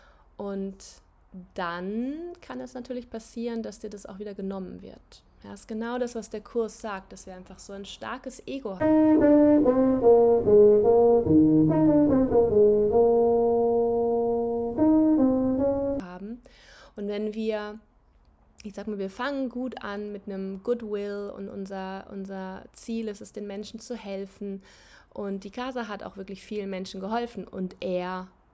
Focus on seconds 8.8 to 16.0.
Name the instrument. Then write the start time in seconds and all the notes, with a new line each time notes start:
tuba
8.80 D#4
9.20 D4
9.64 C4
10.02 A#3
10.45 G#3
10.83 A#3
11.25 D#3
11.69 D#4
11.87 D4
12.09 C4
12.30 A#3
12.49 G#3
12.90 A#3
14.77 D#4
15.17 C4
15.58 C#4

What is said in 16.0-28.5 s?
haben. Und wenn wir ich sag mal, wir fangen gut an mit einem Goodwill und unser, unser Ziel ist es, den Menschen zu helfen. Und die Casa hat auch wirklich vielen Menschen geholfen und er,